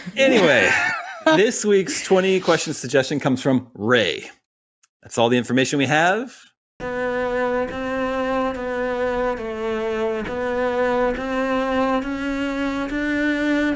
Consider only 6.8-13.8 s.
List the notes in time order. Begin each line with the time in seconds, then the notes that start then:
6.80 B3
7.71 C4
8.55 B3
9.37 A3
10.27 B3
11.17 C4
12.02 C#4
12.89 D4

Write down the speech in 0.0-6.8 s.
Anyway, this week's 20 question suggestion comes from Ray. That's all the information we have.